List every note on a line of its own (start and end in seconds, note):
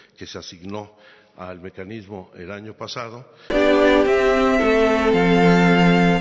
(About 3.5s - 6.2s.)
3.50 4.05 B3
3.50 4.06 D4
3.50 4.58 G4
3.50 4.04 D5
4.05 4.59 C4
4.05 6.21 C4
4.05 5.13 E5
4.58 5.13 A3
4.58 6.20 A4
5.13 6.21 F3
5.13 6.21 F5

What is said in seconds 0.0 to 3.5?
que se asignó al mecanismo el año pasado